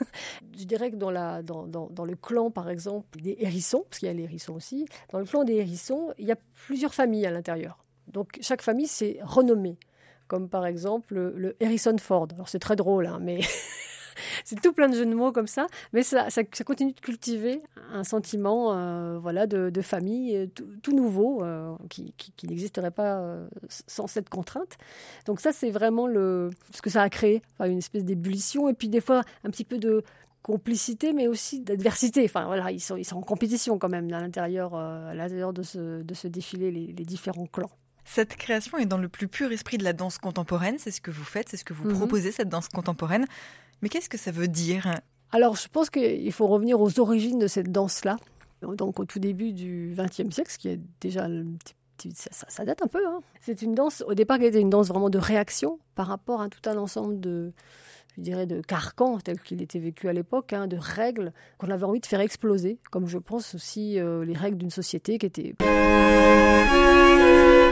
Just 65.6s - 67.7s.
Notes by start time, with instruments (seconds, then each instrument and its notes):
65.60 cello G#3, viola D#4, violin C5 G#5
66.65 cello C#4, viola F4, violin C#5
67.19 violin B4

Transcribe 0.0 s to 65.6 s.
je dirais que dans, le clan, par exemple, des hérissons, parce qu'il y a les hérissons aussi, dans le clan des hérissons, il y a plusieurs familles à l'intérieur. Donc chaque famille s'est renommée, comme par exemple le, Harrison Ford. Alors c'est très drôle, hein, mais c'est tout plein de jeux de mots comme ça, mais ça, ça, continue de cultiver un sentiment euh, voilà, de, famille euh, tout, nouveau euh, qui, qui, n'existerait pas sans cette contrainte. Donc ça, c'est vraiment le, ce que ça a créé, une espèce d'ébullition et puis des fois un petit peu de complicité, mais aussi d'adversité. Enfin voilà, ils sont, ils sont en compétition quand même à l'intérieur, l'intérieur de ce, de ce défilé, les, différents clans. Cette création est dans le plus pur esprit de la danse contemporaine, c'est ce que vous faites, c'est ce que vous mhm. proposez, cette danse contemporaine. Mais qu'est-ce que ça veut dire Alors, je pense qu'il faut revenir aux origines de cette danse-là. Donc, au tout début du XXe siècle, ce qui est déjà ça, date un peu. Hein. C'est une danse, au départ, qui était une danse vraiment de réaction par rapport à tout un ensemble de, je dirais, de carcans tel qu'il était vécu à l'époque, hein, de règles qu'on avait envie de faire exploser, comme je pense aussi euh, les règles d'une société qui était